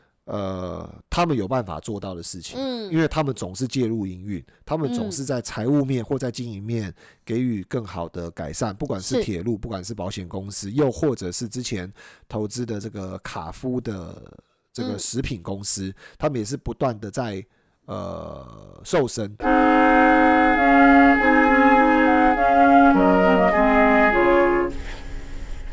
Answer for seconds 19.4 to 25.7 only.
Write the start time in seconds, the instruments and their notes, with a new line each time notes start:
19.40 bassoon C4, clarinet D#4, oboe G#4, flute F#5
20.56 bassoon C#4, clarinet C#4, flute F5
21.17 bassoon C4, clarinet D#4, flute G#5
21.47 clarinet C#4
21.75 clarinet D#4
22.05 flute F#5
22.35 bassoon C#4, clarinet C#4, flute F5
22.94 bassoon F#3, oboe A#4, flute D#5
23.23 clarinet C4
23.36 clarinet A#3
23.51 bassoon G#3, clarinet C4, oboe G#4
24.10 bassoon C#3, clarinet F4, flute C#5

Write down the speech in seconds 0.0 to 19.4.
呃他们有办法做到的事情。嗯因为他们总是介入营运，他们总是在财务面或在经营面给予更好的改善，不管是是铁路，不管是保险公司，又或者是之前投资的这个卡夫的这个嗯食品公司，他们也是不断的在呃瘦身。